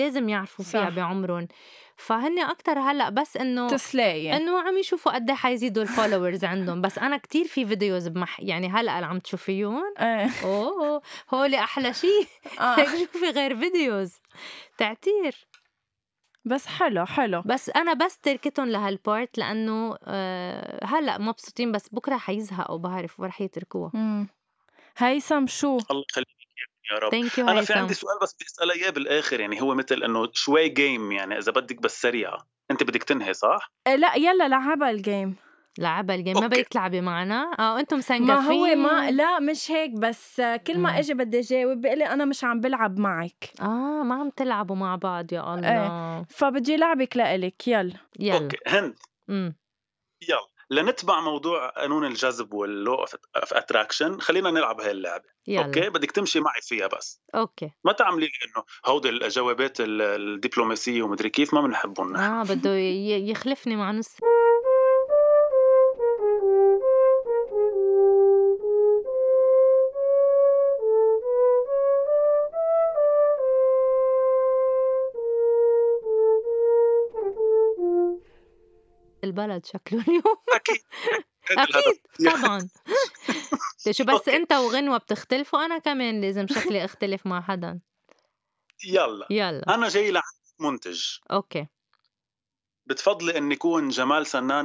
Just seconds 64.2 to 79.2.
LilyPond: \new Staff \with { instrumentName = "horn" } { \time 4/4 \tempo 4 = 137 ais'4 c''4 d''4 c''4 | ais'8 gis'8 g'4 c''4 ais'8 gis'8 | g'2 gis'4 c''4~ | c''4 cis''2 a'4 |
b'4 cis''4 d''4 e''4 | d''4 c''2.~ | c''4 ais'2 a'4 | ais'4. a'16 g'16 a'4 f'4 | }